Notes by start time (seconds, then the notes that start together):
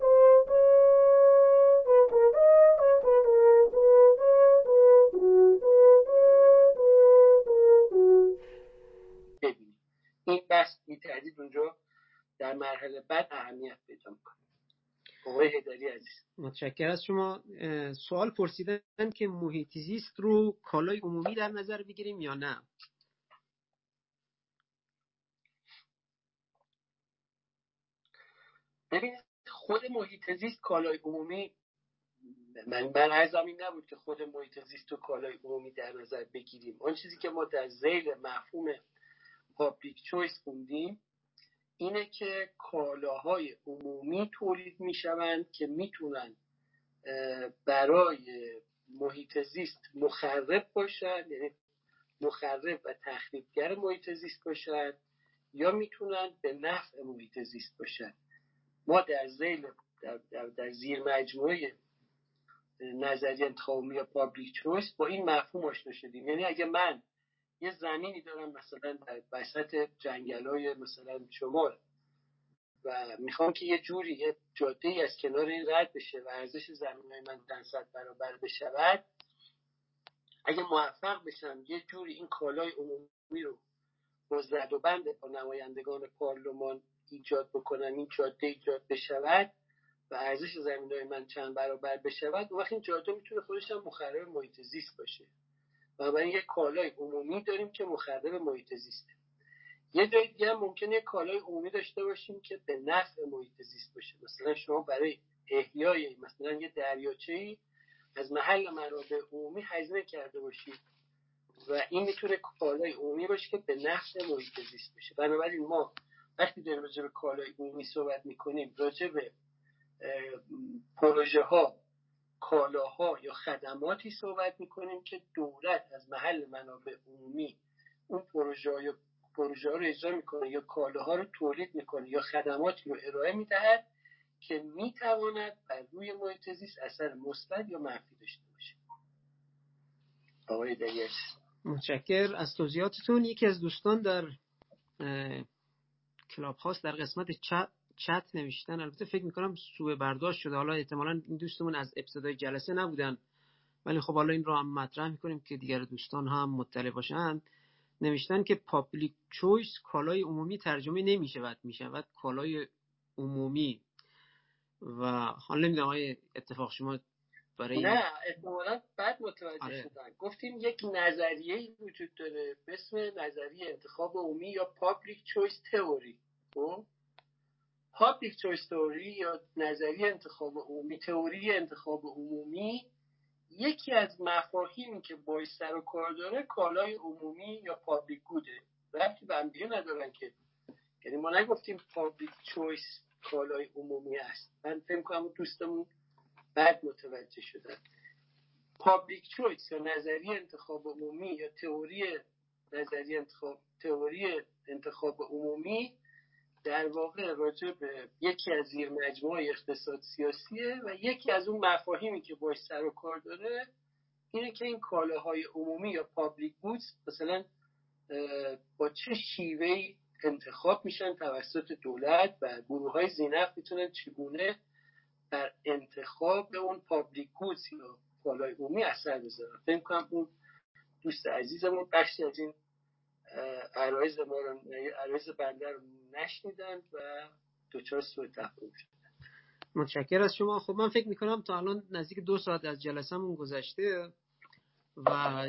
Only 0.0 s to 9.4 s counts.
0.00 C5
0.47 C#5
1.85 B4
2.11 A#4
2.33 D#5
2.78 C#5
3.03 B4
3.24 A#4
3.73 B4
4.17 C#5
4.65 B4
5.13 F#4
5.61 B4
6.05 C#5
6.75 B4
7.46 A#4
7.91 F#4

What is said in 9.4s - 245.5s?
ببینیم. این بحث بی اونجا در مرحله بعد اهمیت پیدا می‌کنه. آقای هداری عزیز. متشکر از شما. سوال پرسیدن که محیط زیست رو کالای عمومی در نظر بگیریم یا نه؟ ببینید خود محیط زیست کالای عمومی من ارزم این نبود که خود محیط زیست و کالای عمومی در نظر بگیریم. آن چیزی که ما در زیل مفهوم public choice خوندیم اینه که کالاهای عمومی تولید می‌شوند که می‌تونن برای محیط زیست مخرب باشن یعنی مخرب و تخریبگر محیط زیست باشن یا می‌تونن به نفع محیط زیست باشن. ما در ذیل در, در, در زیر مجموعه نظریه انتخاب عمومی یا public choice با این مفهوم آشنا شدیم. یعنی اگه من یه زمینی دارم مثلا در وسط جنگل های مثلا شمال و می‌خوام که یه جوری یه جاده ای از کنار این رد بشه و ارزش زمین های من در صد برابر بشود. اگه موفق بشم یه جوری این کالای عمومی رو با زد و بند با نمایندگان پارلمان ایجاد بکنم این جاده ایجاد بشود و ارزش زمین های من چند برابر بشود و وقت این جاده می‌تونه خودش هم مخرب محیط زیست باشه. و برای یک کالای عمومی داریم که مخرب محیط زیسته یه جای دیگه هم ممکنه یک کالای عمومی داشته باشیم که به نفع محیط زیست باشه. مثلا شما برای احیای مثلا یه دریاچه ای از محل منابع عمومی هزینه کرده باشید و این می‌تونه کالای عمومی باشه که به نفع محیط زیست باشه. بنابراین ما وقتی داریم راجع به کالای عمومی صحبت می‌کنیم راجع به پروژه ها کالاها یا خدماتی صحبت می‌کنیم که دولت از محل منابع عمومی اون پروژه یا رو اجرا می‌کنه یا کالاها رو تولید می‌کنه یا خدماتی رو ارائه می‌دهد که می‌تواند بر روی محیط زیست اثر مثبت یا منفی داشته باشه. آقای دریش متشکر از توضیحاتتون یکی از دوستان در کلاب هاست در قسمت چت چت نوشتن. البته فکر می‌کنم سوء برداشت شده. حالا احتمالا این دوستمون از ابتدای جلسه نبودن. ولی خب حالا این رو هم مطرح می‌کنیم که دیگر دوستان هم مطلع باشند نوشتن که public choice کالای عمومی ترجمه نمی‌شود می‌شود کالای عمومی. و حالا نمی‌دونم آیا اتفاقا شما برای نه احتمالا بعد متوجه آره. شدن. گفتیم یک نظریه وجود داره به اسم نظریه انتخاب عمومی یا public choice theory. خب؟ public choice theory یا نظریه انتخاب عمومی تئوری انتخاب عمومی یکی از مفاهیمی که باید سر و کار داره کالای عمومی یا public good ه ربطی به هم ندارن که یعنی ما نگفتیم public choice کالای عمومی است. من فکر کنم دوستمون بعد متوجه شدن. public choice یا نظریه انتخاب عمومی یا تئوری نظریه انتخاب تئوری انتخاب عمومی در واقع راجع به یکی از زیر مجموعه اقتصاد سیاسیه و یکی از اون مفاهیمی که باش سر و کار داره اینه که این کالاهای عمومی یا public goods مثلا با چه شیوهی انتخاب میشن توسط دولت و گروه های ذی‌نفع می‌تونن چگونه بر انتخاب اون public goods یا کالای عمومی اثر بذارن؟ فکر کنم اون دوست عزیزمون بخشی از این عرایز ما رو عرایز بنده رو نشنیدن و دچار سوء تفاهم شدن. متشکر از شما. خب من فکر می‌کنم تا الان نزدیک دو ساعت از جلسهمون گذشته و